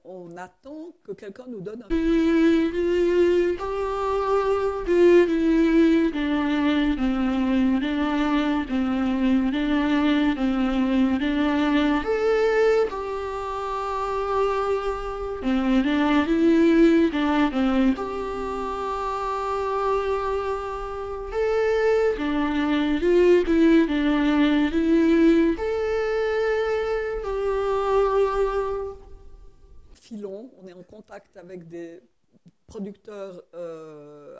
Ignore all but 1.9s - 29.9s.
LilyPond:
\new Staff \with { instrumentName = "viola" } { \time 4/4 \tempo 4 = 71 e'4 f'4 g'4. f'8 | e'4 d'4 c'4 d'4 | c'4 d'4 c'4 d'4 | a'4 g'2. |
c'8 d'8 e'4 d'8 c'8 g'4~ | g'2. a'4 | d'4 f'8 e'8 d'4 e'4 | a'2 g'2 | }